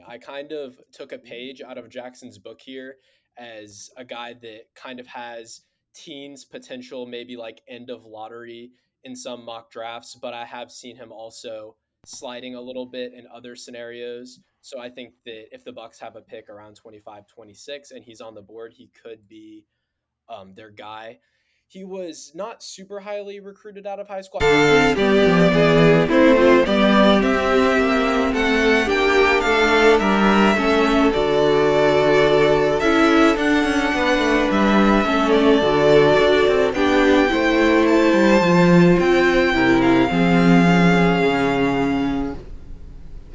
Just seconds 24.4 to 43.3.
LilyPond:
<<
  \new Staff \with { instrumentName = "violin" } { \time 4/4 \tempo 4 = 107 f''4 d''2 c''4 | d''4 e''2 fis''4 | g''4 f''4 e''2 | d''2. e''4 |
fis''2 e''4. d''8~ | d''2 g''2 | a''2 g''4. f''8~ | f''1 | }
  \new Staff \with { instrumentName = "violin" } { \time 4/4 a'4 g'4 gis'4 e'8 c'8 | g'2. a'4 | g'4 a'4 ais'4 a'4~ | a'1~ |
a'4 b'2 a'4~ | a'2 g'4 c''4~ | c''2. ais'4 | gis'1 | }
  \new Staff \with { instrumentName = "viola" } { \time 4/4 d'8 c'8 b2 c'8 f'8 | b4 c'2. | d'2. cis'4 | fis'2. e'4 |
d'2. cis'4 | fis'2 d'4 e'4~ | e'4 f'2 e'4 | c'4 cis'2. | }
  \new Staff \with { instrumentName = "cello" } { \time 4/4 d4 g8 f8 e4 a4 | g4 c'4 ais4 a4 | ais4 a4 g4 a4 | d2. cis'4 |
d'8 cis'8 b8 a8 g4 a4 | d4 d'8 c'8 b4 a4~ | a8 g8 f4 c'4 c4 | f2 cis2 | }
>>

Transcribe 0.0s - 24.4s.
I kind of took a page out of Jackson's book here as a guy that kind of has teens potential, maybe like end of lottery in some mock drafts, but I have seen him also sliding a little bit in other scenarios. So I think that if the Bucks have a pick around 25, 26 and he's on the board, he could be um, their guy he was not super highly recruited out of high school.